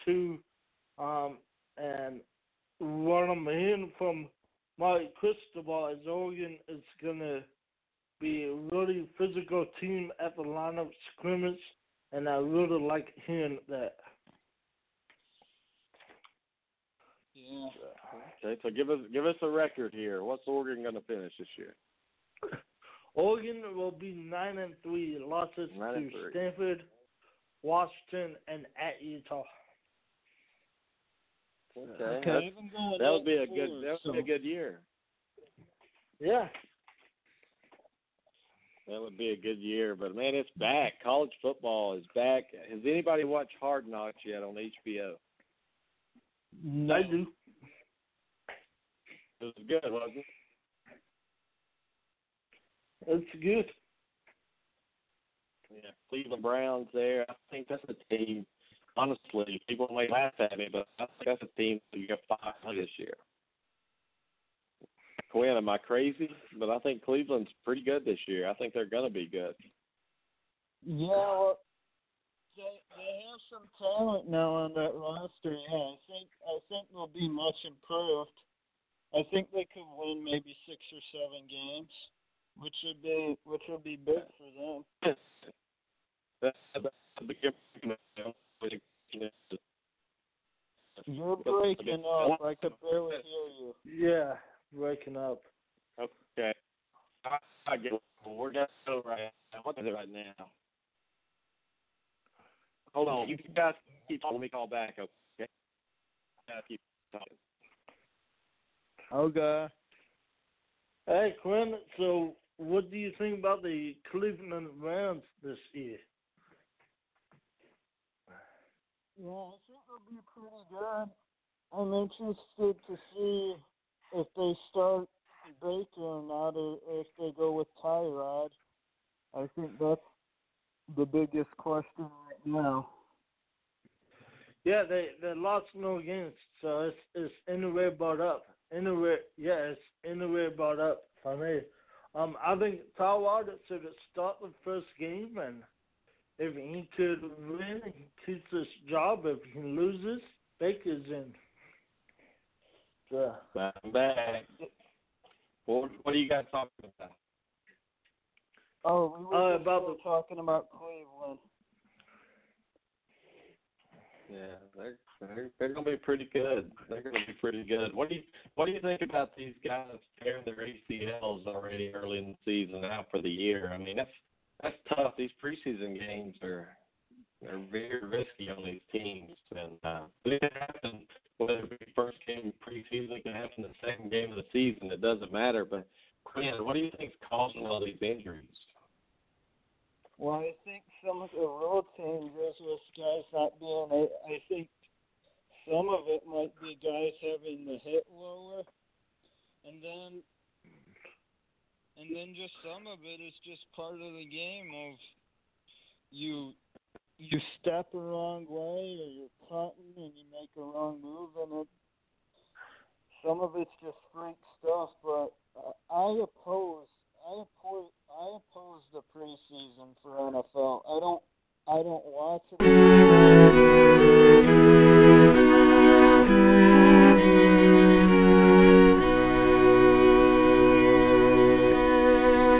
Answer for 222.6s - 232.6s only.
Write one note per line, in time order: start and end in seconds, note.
222.60 223.08 F#3
222.60 223.51 C#4
222.60 224.42 F#4
222.60 223.53 A4
223.08 223.53 E3
223.51 224.44 D#3
223.51 226.69 B3
223.51 223.98 B4
223.98 224.44 A4
224.44 225.35 E3
224.44 225.34 E4
224.44 225.34 G#4
225.34 226.26 B3
225.34 226.25 D#4
225.34 226.25 F#4
226.26 227.15 G3
226.26 227.19 E4
226.26 228.06 B4
226.71 227.16 C#4
227.15 228.97 F#3
227.15 228.07 D#4
227.15 232.59 F#4
228.06 228.99 C#4
228.06 228.97 A#4
228.97 231.70 B2
228.97 232.59 D#4
228.97 232.59 B4
231.72 232.59 B3